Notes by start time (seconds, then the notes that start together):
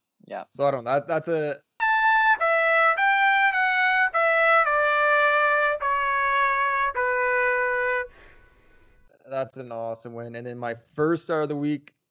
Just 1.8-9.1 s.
1.80 A5
2.39 E5
2.97 G5
3.52 F#5
4.13 E5
4.65 D5
5.81 C#5
6.95 B4